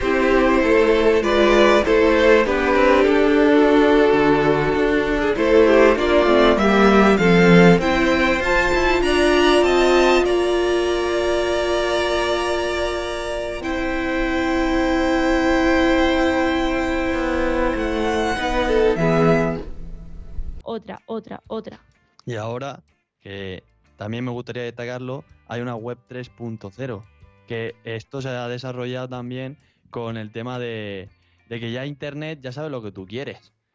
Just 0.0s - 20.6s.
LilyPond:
<<
  \new Staff \with { instrumentName = "violin" } { \time 4/4 \tempo 4 = 98 c''2 d''4 c''4 | b'4 a'2.~ | a'8. c''4 d''4 e''4 f''16~ | f''8. g''4 a''4 ais''4 a''16~ |
a''8. ais''2.~ ais''16~ | ais''2~ ais''16 g''4.~ g''16~ | g''1~ | g''4 fis''2 e''4 | }
  \new Staff \with { instrumentName = "violin" } { \time 4/4 g'4 a'4 b'4 a'4 | g'4.~ g'16 fis'2~ fis'16~ | fis'8 gis'16 a'8 g'8 f'4 g'4 a'16~ | a'8. c''2 d''4 dis''16~ |
dis''8. d''2.~ d''16~ | d''2~ d''16 c''4.~ c''16~ | c''1~ | c''2 b'8 a'8 gis'4 | }
  \new Staff \with { instrumentName = "viola" } { \time 4/4 e'2 f'4 e'4 | d'1~ | d'8. e'4 d'8 c'8 ais4 c'16~ | c'8. e'4 f'2~ f'16~ |
f'1~ | f'2~ f'16 e'4.~ e'16~ | e'1~ | e'2 dis'4 b4 | }
  \new Staff \with { instrumentName = "cello" } { \time 4/4 c'4 a4 gis4 a4 | b8 c'8 d'4.~ d'16 d4 d'16~ | d'8. a4 ais8 a8 g4 f16~ | f8. c'4 f'8 e'8 d'4 c'16~ |
c'8. ais2.~ ais16~ | ais2~ ais16 c'4.~ c'16~ | c'1 | b4 a4 b4 e4 | }
>>